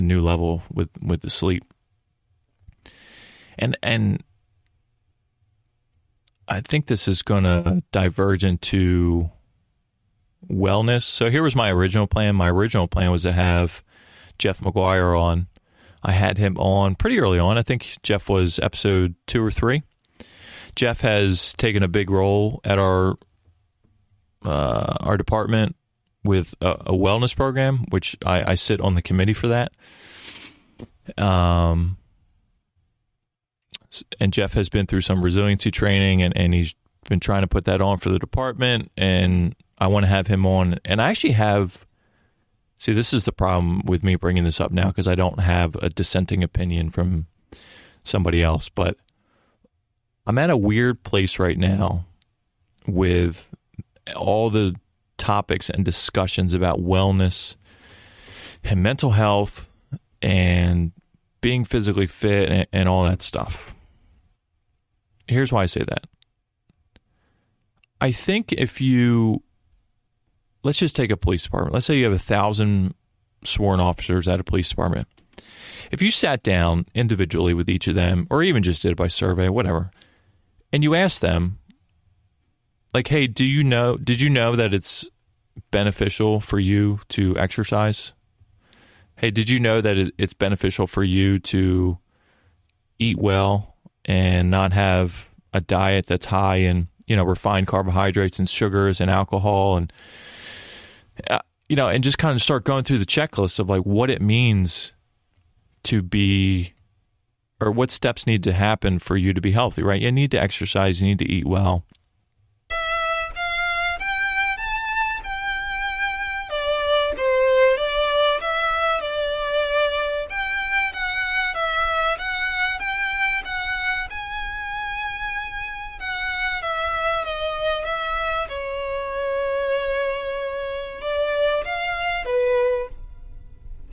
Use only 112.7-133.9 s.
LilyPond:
\new Staff \with { instrumentName = "violin" } { \time 4/4 \tempo 4 = 95 e''4 f''4 g''4 a''4 | g''2 d''4 c''4 | d''4 e''4 d''2 | g''4 fis''4 e''4 fis''4 |
g''4 fis''4 gis''2~ | gis''4 fis''4 e''4 dis''4 | e''4 cis''2.~ | cis''4 d''4 f''4 b'4 | }